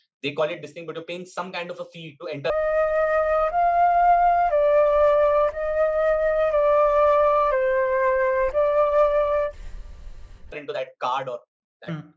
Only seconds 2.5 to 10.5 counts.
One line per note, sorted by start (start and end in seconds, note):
2.50 3.50 D#5
3.51 4.50 F5
4.50 5.50 D5
5.52 6.51 D#5
6.51 7.51 D5
7.51 8.51 C5
8.52 9.52 D5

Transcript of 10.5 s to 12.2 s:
into that card or that hmm.